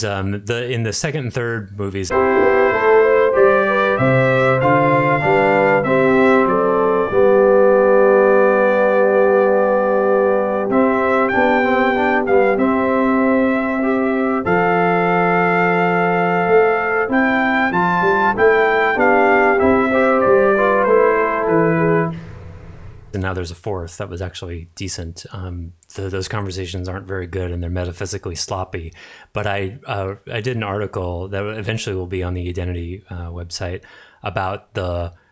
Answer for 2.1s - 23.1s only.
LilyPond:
<<
  \new Staff \with { instrumentName = "trumpet" } { \time 4/4 \tempo 4 = 96 c''2 d''4 e''4 | f''2 e''4 d''4~ | d''1~ | d''4.~ d''16 e''4 g''4~ g''16~ |
g''16 f''8 e''2. f''16~ | f''1 | g''4 a''4 g''4 f''4 | e''4 d''4 c''4 b'4 | }
  \new Staff \with { instrumentName = "horn" } { \time 4/4 g'4 a'8 c''4 b'8 c''4~ | c''4 b'4 g'4 a'4 | g'1~ | g'1~ |
g'2~ g'8. c''4~ c''16~ | c''1~ | c''2. g'4~ | g'8 c''4 b'4 a'4 gis'8 | }
  \new Staff \with { instrumentName = "trombone" } { \time 4/4 e'2 g'2 | f'4 d'4 c'2 | b1~ | b4.~ b16 c'4 d'8 c'8 d'16~ |
d'16 b8 c'2 g'4 a'16~ | a'1 | e'4 f'4 e'4 d'4 | e'8 g'4 f'8 e'2 | }
  \new Staff \with { instrumentName = "tuba" } { \time 4/4 c'8 b8 a4 g4 c4 | d4 g4 c'4 fis4 | g1~ | g4.~ g16 c'4 b4~ b16~ |
b16 g8 c'2. f16~ | f2. a4 | c'4 f8 g8 a4 b4 | c'4 g4 a4 e4 | }
>>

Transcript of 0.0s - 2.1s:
um the in the second and third movies,